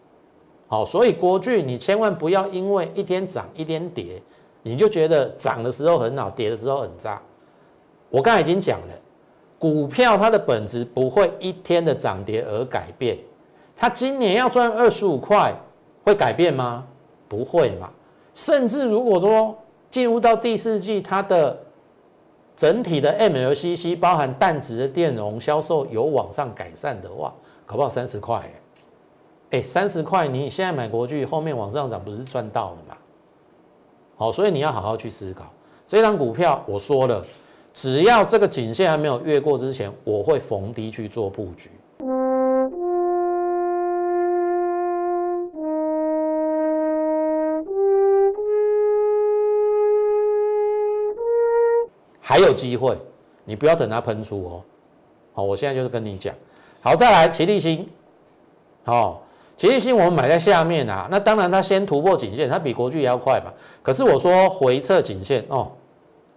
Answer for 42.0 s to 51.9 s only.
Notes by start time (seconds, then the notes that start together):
42.00 C4
42.72 F4
45.53 D#4
47.66 G4
48.33 G#4
51.16 A#4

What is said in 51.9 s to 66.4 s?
还有机会。你不要等它喷出哦。好，我现在就是跟你讲。好，再来齐力新。好，齐力新我们买在下面啊。那当然它先突破颈线，它比国巨也要快嘛。可是我说回撤颈线哦，